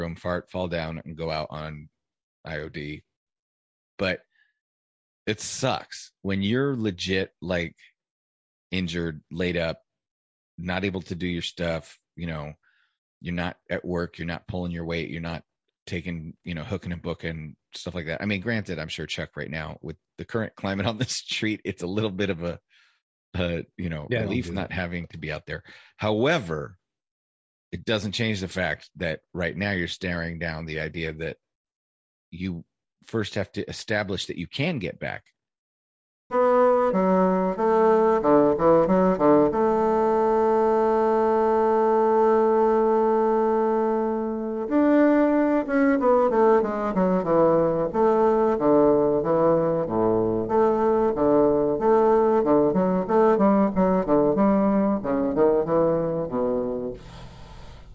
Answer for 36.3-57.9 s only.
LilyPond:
\new Staff \with { instrumentName = "bassoon" } { \time 4/4 \tempo 4 = 93 b4 fis4 a4 d8 e8 | fis8 d8 a2.~ | a1~ | a4 d'4. cis'8 b8 a8 |
gis8 fis8 e4 a4 d4 | e4 a,4 a4 d4 | a4 d8 fis8 a8 g8 fis8 d8 | g4 cis8 dis8 e4 b,4 | }